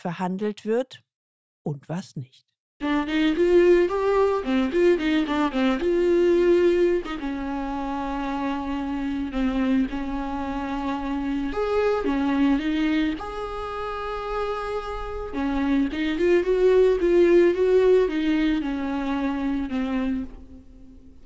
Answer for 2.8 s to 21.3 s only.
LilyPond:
\new Staff \with { instrumentName = "viola" } { \time 4/4 \tempo 4 = 110 d'8 dis'8 f'4 g'4 c'8 f'8 | dis'8 d'8 c'8 f'2~ f'16 dis'16 | cis'1 | c'4 cis'2. |
gis'4 cis'4 dis'4 gis'4~ | gis'2. cis'4 | dis'8 f'8 fis'4 f'4 fis'4 | dis'4 cis'2 c'4 | }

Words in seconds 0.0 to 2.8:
verhandelt wird und was nicht.